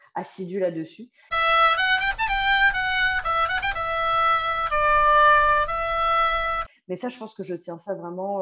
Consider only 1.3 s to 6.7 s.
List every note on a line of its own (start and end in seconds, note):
1.31 1.77 E5
1.77 2.00 F#5
2.00 2.12 G5
2.18 2.28 A5
2.28 2.73 G5
2.73 3.22 F#5
3.24 3.48 E5
3.48 3.60 F#5
3.62 3.74 G5
3.74 4.70 E5
4.70 5.67 D5
5.67 6.64 E5